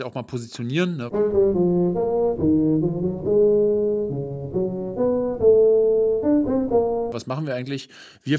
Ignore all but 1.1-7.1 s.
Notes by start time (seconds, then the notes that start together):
1.12 G#3
1.33 G3
1.54 F3
1.94 A#3
2.38 D#3
2.81 F3
3.02 F#3
3.25 G#3
4.09 C#3
4.53 F#3
4.96 B3
5.40 A3
6.22 D4
6.46 C4
6.70 A#3